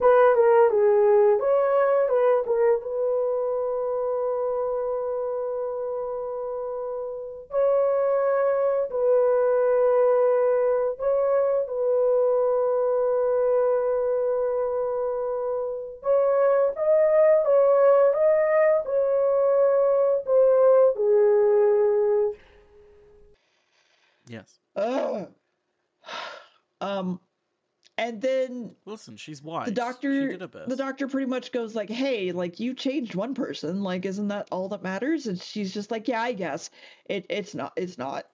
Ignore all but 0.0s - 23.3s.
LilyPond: \new Staff \with { instrumentName = "horn" } { \time 4/4 \tempo 4 = 86 b'8 ais'8 gis'4 cis''4 b'8 ais'8 | b'1~ | b'2~ b'8. cis''4~ cis''16~ | cis''8. b'2. cis''16~ |
cis''8. b'2.~ b'16~ | b'2. cis''4 | dis''4 cis''4 dis''4 cis''4~ | cis''4 c''4 gis'2 | }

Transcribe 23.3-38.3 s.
yes. Ugh. Um, and then Listen, she's wise. the doctor the doctor pretty much goes like hey like you changed one person. Like isn't that all that matters? And she's just like yeah i guess. It it's not it's not.